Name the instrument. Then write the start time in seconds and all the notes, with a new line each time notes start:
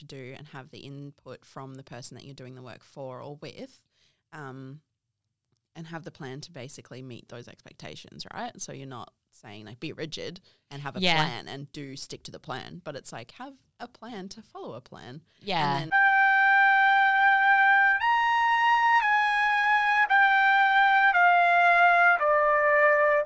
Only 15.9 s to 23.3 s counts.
trumpet
15.90 G5
18.00 A#5
19.01 G#5
20.09 G5
21.13 F5
22.19 D5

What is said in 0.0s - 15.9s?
do and have the input from the person that you're doing the work for or with, um, and have the plan to basically meet those expectations. Right. So you're not saying like be rigid and have a Yeah. plan and do stick to the plan, but it's like have a plan to follow a plan. Yeah. And